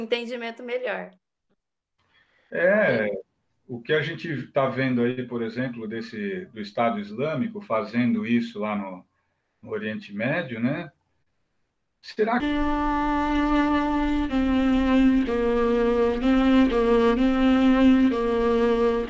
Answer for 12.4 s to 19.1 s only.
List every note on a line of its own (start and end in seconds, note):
12.40 14.29 D4
14.29 15.24 C4
15.27 16.21 A#3
16.21 16.69 C4
16.71 17.17 A#3
17.17 18.11 C4
18.11 19.06 A#3